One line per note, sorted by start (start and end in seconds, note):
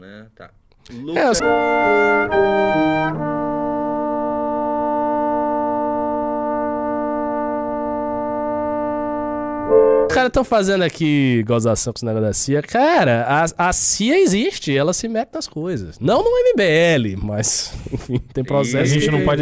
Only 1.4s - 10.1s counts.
1.40 1.83 A#3
1.40 2.27 D4
1.40 9.67 A#4
1.40 2.27 F5
1.83 2.26 G#3
2.27 2.70 G3
2.27 3.14 D#4
2.27 3.12 G5
2.70 3.12 D#3
3.12 9.64 A#3
3.12 10.10 D4
3.12 10.08 F5
9.68 10.10 A3
9.68 10.10 C5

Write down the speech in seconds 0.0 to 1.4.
né? Tá. É, os